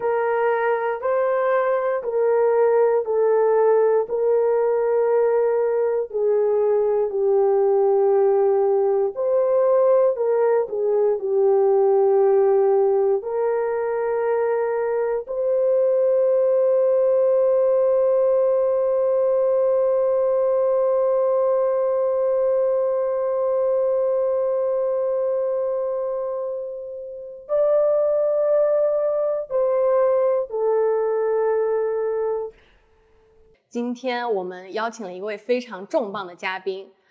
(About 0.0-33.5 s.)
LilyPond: \new Staff \with { instrumentName = "horn" } { \time 4/4 \tempo 4 = 59 ais'4 c''4 ais'4 a'4 | ais'2 gis'4 g'4~ | g'4 c''4 ais'8 gis'8 g'4~ | g'4 ais'2 c''4~ |
c''1~ | c''1~ | c''2. d''4~ | d''4 c''4 a'2 | }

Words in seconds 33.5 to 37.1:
今天我们邀请了一位非常重磅的嘉宾。